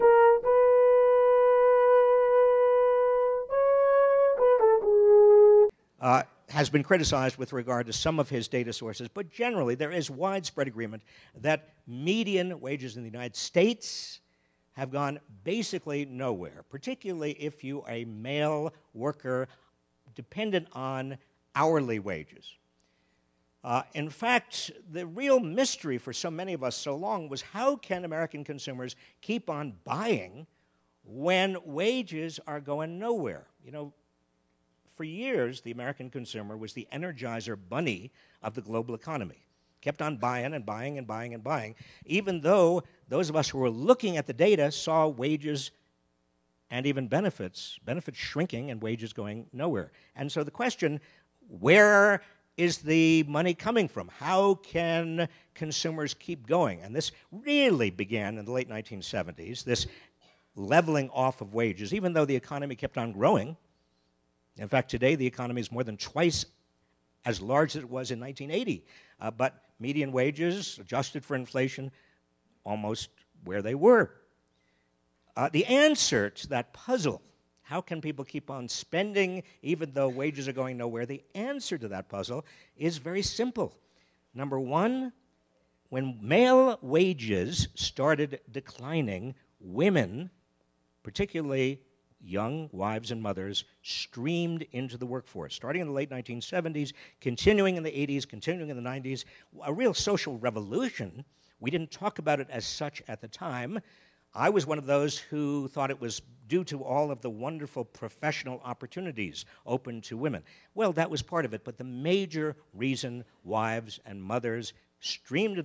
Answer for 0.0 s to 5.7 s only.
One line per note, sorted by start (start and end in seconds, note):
0.00 0.42 A#4
0.43 3.49 B4
3.49 4.37 C#5
4.38 4.59 B4
4.59 4.81 A4
4.82 5.69 G#4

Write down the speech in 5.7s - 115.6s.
uh, has been criticized with regard to some of his data sources, but generally there is widespread agreement that median wages in the United States have gone basically nowhere, particularly if you are a male worker dependent on hourly wages. Uh, in fact, the real mystery for so many of us so long was how can American consumers keep on buying when wages are going nowhere? You know, for years, the American consumer was the energizer bunny of the global economy. Kept on buying and buying and buying and buying, even though those of us who were looking at the data saw wages and even benefits, benefits shrinking and wages going nowhere. And so the question, where is the money coming from? How can consumers keep going? And this really began in the late 1970s, this leveling off of wages, even though the economy kept on growing. In fact, today the economy is more than twice as large as it was in 1980. Uh, but median wages, adjusted for inflation, almost where they were. Uh, the answer to that puzzle How can people keep on spending even though wages are going nowhere? The answer to that puzzle is very simple. Number one, when male wages started declining, women, particularly young wives and mothers, streamed into the workforce, starting in the late 1970s, continuing in the 80s, continuing in the 90s. A real social revolution. We didn't talk about it as such at the time. I was one of those who thought it was due to all of the wonderful professional opportunities open to women. Well, that was part of it, but the major reason wives and mothers streamed into